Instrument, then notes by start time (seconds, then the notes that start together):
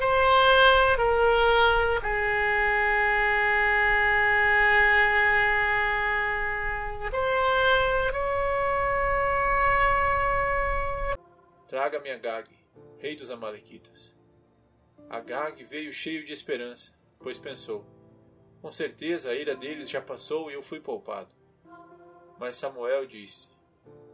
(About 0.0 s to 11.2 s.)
oboe
0.00 C5
0.98 A#4
2.02 G#4
7.12 C5
8.12 C#5